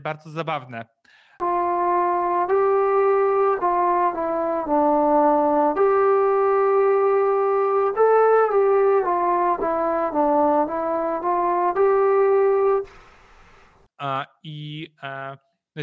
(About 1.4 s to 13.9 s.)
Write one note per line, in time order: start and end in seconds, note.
1.40 2.48 F4
2.48 3.57 G4
3.60 4.14 F4
4.14 4.66 E4
4.66 5.75 D4
5.75 7.94 G4
7.96 8.50 A4
8.50 9.04 G4
9.04 9.59 F4
9.61 10.12 E4
10.12 10.67 D4
10.67 11.22 E4
11.22 11.75 F4
11.75 12.84 G4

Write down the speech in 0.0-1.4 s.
bardzo zabawne.